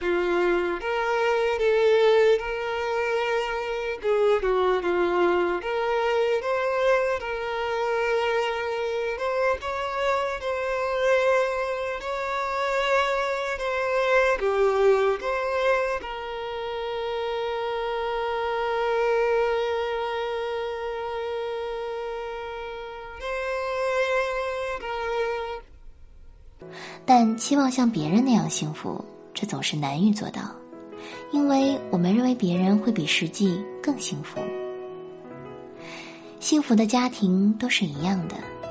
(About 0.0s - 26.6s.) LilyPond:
\new Staff \with { instrumentName = "violin" } { \time 4/4 \tempo 4 = 75 f'4 ais'4 a'4 ais'4~ | ais'4 gis'8 fis'8 f'4 ais'4 | c''4 ais'2~ ais'8 c''8 | cis''4 c''2 cis''4~ |
cis''4 c''4 g'4 c''4 | ais'1~ | ais'1~ | ais'4 c''2 ais'4 | }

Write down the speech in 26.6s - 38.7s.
但期望像别人那样幸福，这总是难于做到，因为我们认为别人会比实际更幸福。幸福的家庭都是一样的，